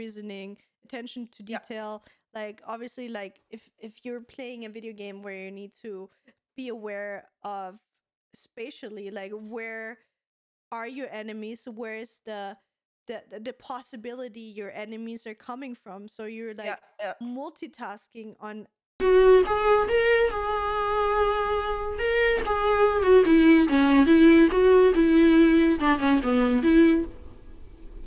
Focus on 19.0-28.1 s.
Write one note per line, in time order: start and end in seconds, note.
19.00 19.42 F#4
19.46 19.88 G#4
19.88 20.30 A#4
20.30 21.98 G#4
21.98 22.41 A#4
22.45 23.02 G#4
23.02 23.23 F#4
23.25 23.67 E4
23.68 24.06 C#4
24.06 24.48 E4
24.51 24.93 F#4
24.94 25.79 E4
25.79 25.99 D4
25.99 26.20 C#4
26.23 26.62 B3
26.62 27.05 E4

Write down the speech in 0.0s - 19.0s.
reasoning, attention to Yeah. detail. Like obviously, like if if you're playing a video game where you need to be aware of spatially, like where are your enemies? Where is the the the- possibility your enemies are coming from? So you're like yeah, yeah, multitasking on